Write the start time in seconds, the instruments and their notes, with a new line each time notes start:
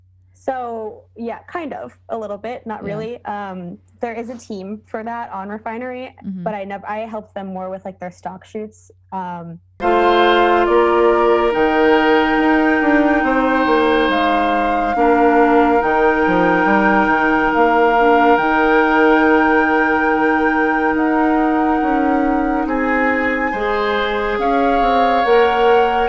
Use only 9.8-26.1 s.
9.80 bassoon A3, clarinet F4, oboe C5, flute F5
10.65 bassoon A#3, oboe A#4, flute D5
11.51 bassoon D#3, clarinet D#4, flute G5
12.37 bassoon D#4
12.81 bassoon D4
13.22 bassoon C4, oboe C5
13.66 bassoon A#3
14.09 bassoon G#3, flute F5
14.94 bassoon A#3, clarinet D4, oboe A#4
15.79 bassoon D#3, clarinet D#4, flute G5
16.26 bassoon F3
16.65 bassoon G3
17.07 bassoon D#3
17.53 bassoon A#3, flute F5
17.99 clarinet D4
18.36 bassoon D#3, clarinet D#4, flute G5
20.94 bassoon D#4, flute F#5
21.82 bassoon C#4
22.66 bassoon C4, oboe G#4, flute G#5
23.51 bassoon G#3, clarinet G#4, oboe C5
24.38 bassoon C#4, oboe C#5, flute F5
24.80 bassoon C4
25.24 bassoon A#3, clarinet A#4, flute F#5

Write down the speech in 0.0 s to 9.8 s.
So yeah, kind of a little bit, not Yeah. really. Um, there is a team for that on Refinery, Mhm. but I never I helped them more with like their stock shoots. Um,